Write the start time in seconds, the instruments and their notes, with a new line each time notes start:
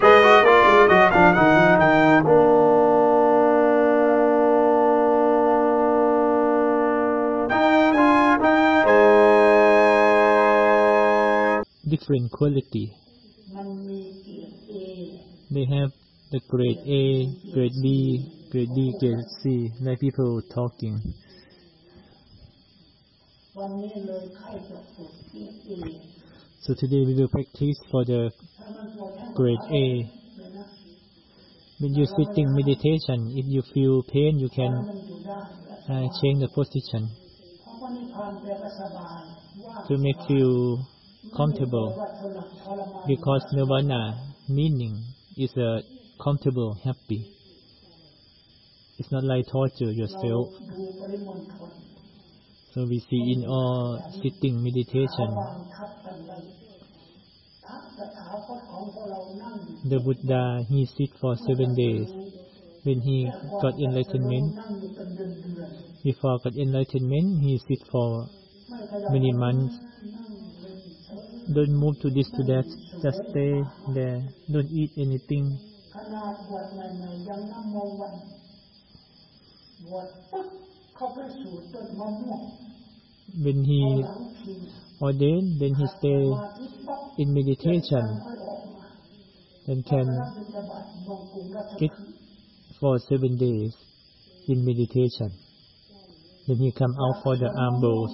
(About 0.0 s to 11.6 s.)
0.00 tuba G#3, trombone G#4, horn B4, trumpet D#5
0.23 trombone F#4
0.42 tuba A#3, trombone F4, horn A#4, trumpet D5
0.65 tuba G#3
0.87 tuba F#3, trombone F#4, trumpet D#5
1.10 tuba F3, trombone D4, trumpet F5
1.33 tuba D#3, trombone D#4, trumpet F#5
1.55 tuba F3
1.78 tuba D#3, trumpet G5
2.23 tuba A#3, trombone D4, trumpet F5
7.48 trombone D#4, tuba D#4, trumpet G5
7.92 tuba D4, trombone F4, trumpet G#5
8.40 trombone D#4, tuba D#4, trumpet G5
8.84 tuba G#3, horn C5, trumpet G#5